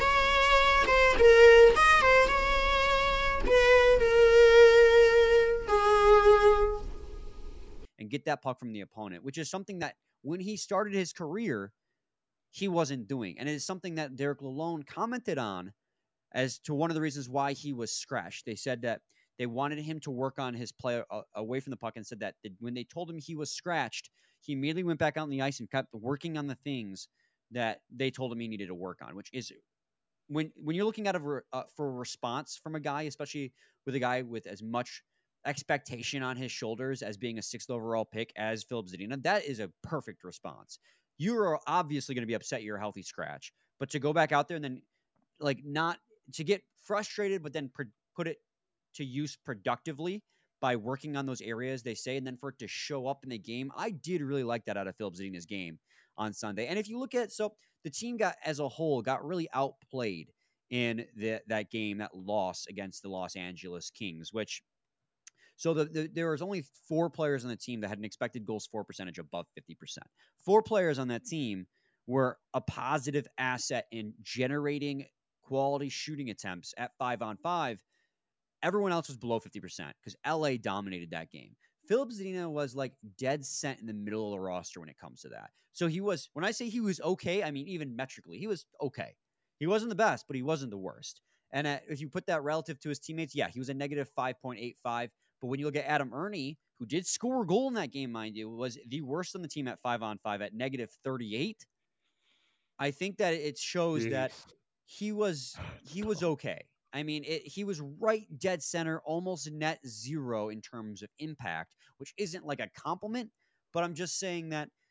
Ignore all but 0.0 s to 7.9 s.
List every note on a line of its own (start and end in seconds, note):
0.00 0.85 C#5
0.86 1.15 C5
1.18 1.75 A#4
1.75 2.01 D#5
2.01 2.28 C5
2.28 3.41 C#5
3.46 3.99 B4
3.99 5.67 A#4
5.67 6.81 G#4